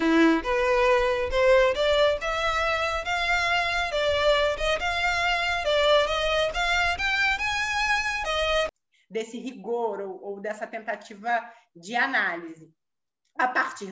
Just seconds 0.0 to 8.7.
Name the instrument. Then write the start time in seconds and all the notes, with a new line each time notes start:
violin
0.00 E4
0.43 B4
1.30 C5
1.74 D5
2.21 E5
3.04 F5
3.91 D5
4.57 D#5
4.79 F5
5.65 D5
6.07 D#5
6.54 F5
6.98 G5
7.38 G#5
8.24 D#5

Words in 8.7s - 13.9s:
desse rigor ou, ou dessa tentativa de análise a partir